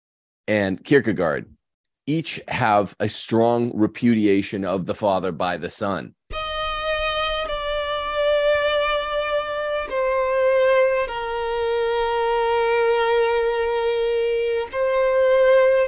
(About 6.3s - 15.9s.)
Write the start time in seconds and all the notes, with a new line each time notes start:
6.32 D#5
7.48 D5
9.89 C5
11.07 A#4
14.72 C5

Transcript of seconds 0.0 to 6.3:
and Kierkegaard. Each have a strong repudiation of the father by the son.